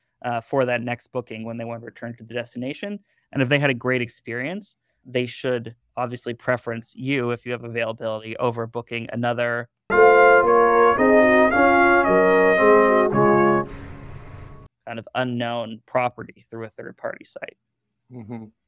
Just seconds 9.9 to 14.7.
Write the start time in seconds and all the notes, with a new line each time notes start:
9.90 A3 F4 C5 F5
10.42 A#3 A#4 C#5
10.96 C4 D#4 G#4 D#5
11.21 F#4
11.50 C#4 F4 F5
12.04 F#3 A#4 D#5
12.55 G#3 C4 G#4
12.87 F#4
13.12 C#3 G#3 F4 C#5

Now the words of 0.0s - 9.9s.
uh, for that next booking when they want to return to the destination. And if they had a great experience, they should obviously preference you if you have availability over booking another